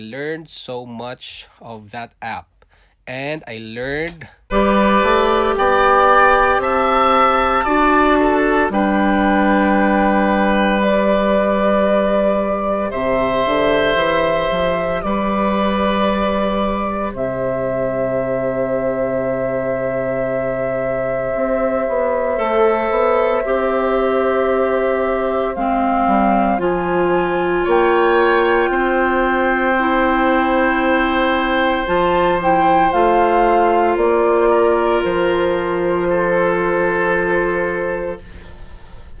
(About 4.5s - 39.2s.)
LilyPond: <<
  \new Staff \with { instrumentName = "flute" } { \time 4/4 \tempo 4 = 57 d''4 g''4 a''2 | g''2 d''2 | e''2 d''2 | e''1~ |
e''1 | f''4 gis''4 g''2~ | g''2 a''8 g''8 f''4 | d''4 c''2. | }
  \new Staff \with { instrumentName = "oboe" } { \time 4/4 b'4 d''4 e''4 d''8 a'8 | b'1 | c''2 b'2 | c''1~ |
c''1~ | c''2 cis''4 c''4~ | c''1~ | c''8 ais'4. a'2 | }
  \new Staff \with { instrumentName = "clarinet" } { \time 4/4 g'2. fis'4 | d'2 g'2~ | g'1~ | g'1~ |
g'4 a'4 g'2 | c'4 f'2. | e'2 f'8 e'8 f'4~ | f'1 | }
  \new Staff \with { instrumentName = "bassoon" } { \time 4/4 g8 a8 b4 c'4 d'4 | g1 | c8 d8 e8 f8 g2 | c1 |
c'8 b8 a8 b8 c'2 | gis8 g8 f4 ais4 c'4~ | c'2 f4 a4 | ais4 f2. | }
>>